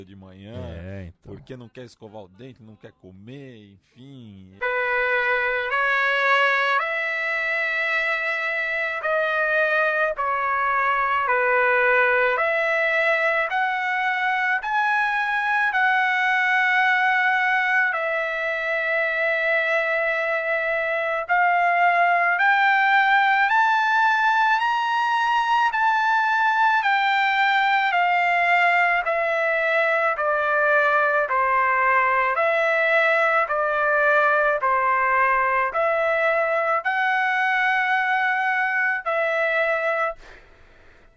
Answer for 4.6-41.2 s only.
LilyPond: \new Staff \with { instrumentName = "trumpet" } { \time 4/4 \tempo 4 = 54 b'4 cis''4 e''2 | dis''4 cis''4 b'4 e''4 | fis''4 gis''4 fis''2 | e''2. f''4 |
g''4 a''4 ais''4 a''4 | g''4 f''4 e''4 d''4 | c''4 e''4 d''4 c''4 | e''4 fis''2 e''4 | }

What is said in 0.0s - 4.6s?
de manhã. É, então. Porque não quer escovar o dente, não quer comer, enfim,